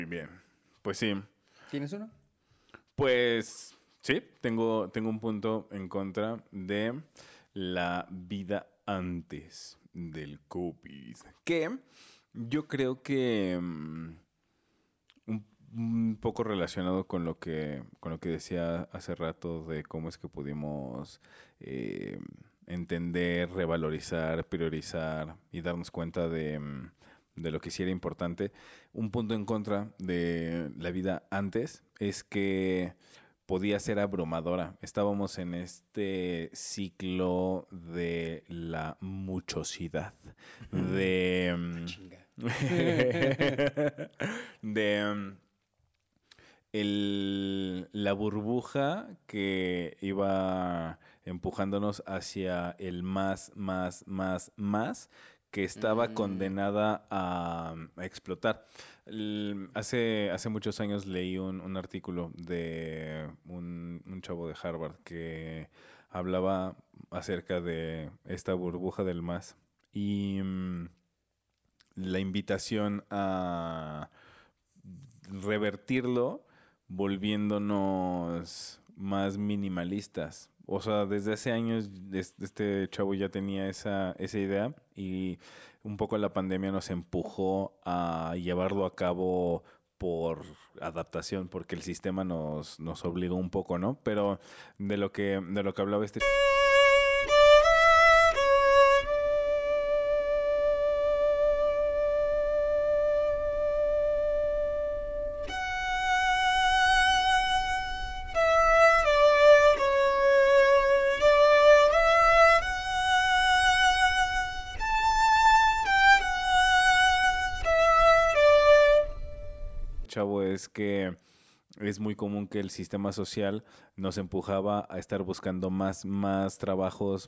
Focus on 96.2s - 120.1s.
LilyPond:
\new Staff \with { instrumentName = "violin" } { \time 4/4 \tempo 4 = 84 cis''4. d''8 e''4 cis''4 | d''1~ | d''1~ | d''4 fis''2.~ |
fis''4 e''4 d''4 cis''4~ | cis''4 d''4 e''4 fis''4~ | fis''2 a''4. g''8 | fis''2 e''4 d''4 | }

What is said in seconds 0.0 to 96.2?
bien. Pues sí. ¿tienes uno? Pues sí, tengo, tengo un punto en contra de la vida antes del COVID. Que yo creo que mm, un, poco relacionado con lo que con lo que decía hace rato de cómo es que pudimos eh, entender, revalorizar, priorizar y darnos cuenta de, mm, de lo que sí era importante. Un punto en contra de la vida antes es que podía ser abrumadora. Estábamos en este ciclo de la muchosidad, de... Chinga. de el- la burbuja que iba empujándonos hacia el más, más, más, más, que estaba condenada a, a explotar. El- hace, hace muchos años leí un, un artículo de un, un chavo de Harvard que hablaba acerca de esta burbuja del más. Y mm, la invitación a revertirlo volviéndonos más minimalistas. O sea, desde hace años es- este chavo ya tenía esa, esa idea y un poco la pandemia nos empujó a llevarlo a cabo por adaptación, porque el sistema nos, nos obligó un poco, ¿no? Pero de lo que, de lo que hablaba este